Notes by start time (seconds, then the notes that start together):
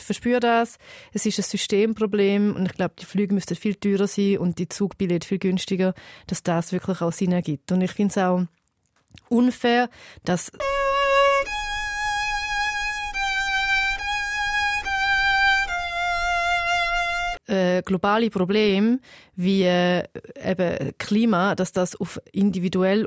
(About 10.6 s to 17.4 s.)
10.60 C#5
11.45 G#5
13.13 G5
13.98 G#5
14.84 G5
15.67 F5